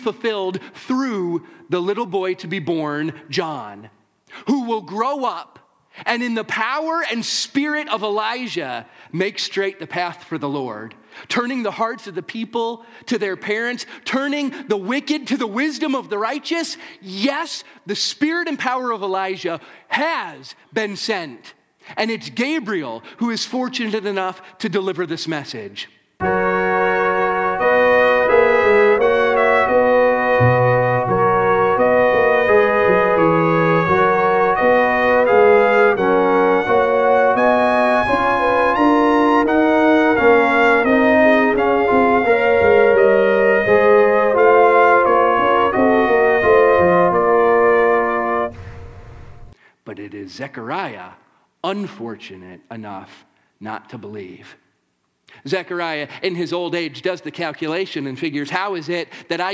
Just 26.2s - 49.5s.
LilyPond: <<
  \new Staff \with { instrumentName = "trumpet" } { \time 4/4 \tempo 4 = 86 cis''2 dis''4 e''4 | fis''8 e''8 dis''2 cis''4 | dis''2 cis''2 | dis''4 f''4 fis''2 |
gis''2 ais''4 fis''4 | f''4 dis''4 f''2 | dis''2 f''4 cis''4 | dis''2 d''2 | }
  \new Staff \with { instrumentName = "horn" } { \time 4/4 ais'2 b'2 | cis''4 b'2 ais'4 | b'2. ais'4 | b'2 ais'4 cis''4 |
dis''4 cis''8 b'8 ais'2~ | ais'4. gis'4. cis''4~ | cis''4 c''2~ c''8 ais'8 | a'8 ais'8 c''4 ais'2 | }
  \new Staff \with { instrumentName = "trombone" } { \time 4/4 fis'2. gis'4 | fis'1~ | fis'4 gis'2 fis'4~ | fis'4 gis'4 cis'4 fis'4~ |
fis'4 f'2 dis'4 | cis'4 dis'4 cis'8 f'8 ais'4~ | ais'4 gis'4 f'2 | fis'4 f'2. | }
  \new Staff \with { instrumentName = "tuba" } { \time 4/4 fis2 b4 ais8 gis8 | ais4 b4 b,4 fis4 | b8 ais8 gis8 fis8 e4 fis4 | b4 gis4 fis4 ais4 |
b4 cis'4 d'4 dis'4 | ais4 c'4 cis'8 c'8 ais8 gis8 | g4 gis4 a4 ais8 cis'8 | c'8 ais8 a8 f8 ais2 | }
>>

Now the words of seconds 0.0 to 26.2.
fulfilled through the little boy to be born, John who will grow up and in the power and spirit of Elijah make straight the path for the Lord, turning the hearts of the people to their parents, turning the wicked to the wisdom of the righteous. Yes, the spirit and power of Elijah has been sent. And it's Gabriel who is fortunate enough to deliver this message.